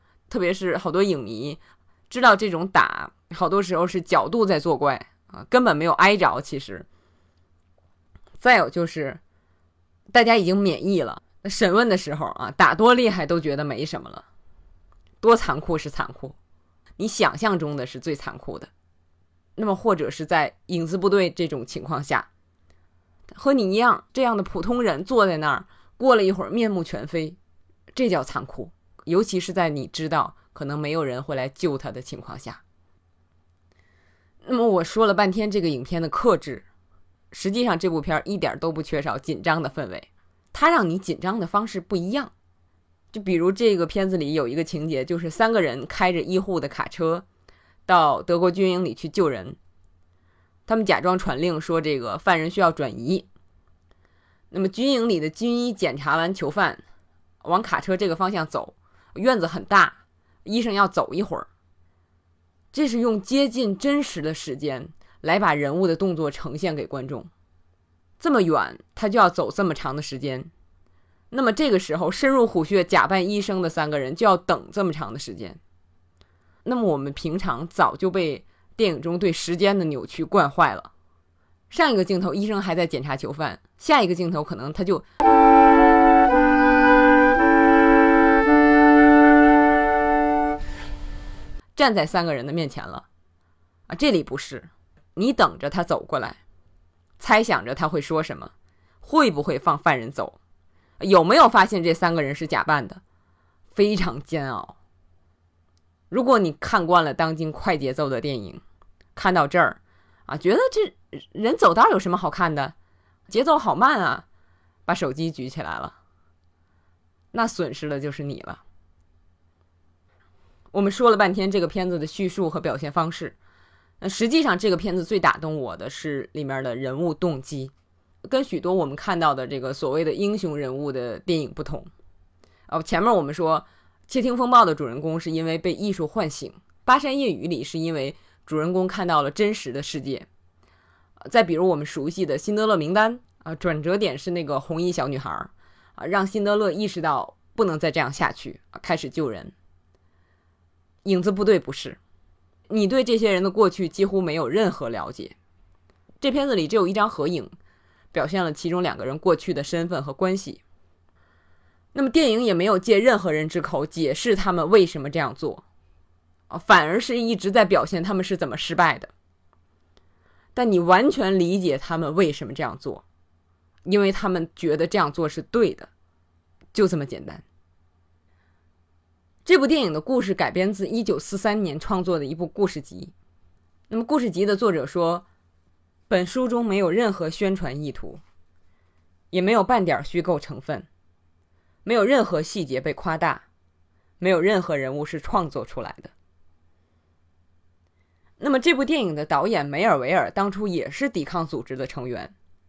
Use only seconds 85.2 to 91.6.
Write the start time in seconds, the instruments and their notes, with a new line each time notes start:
85.20 bassoon C#4, clarinet E4, oboe A4, flute G5
85.76 flute F#5
86.28 bassoon B3, clarinet D4, oboe B4, flute G5
87.35 bassoon C#4, clarinet E4, oboe A4
88.43 clarinet D4, bassoon D4, flute F#5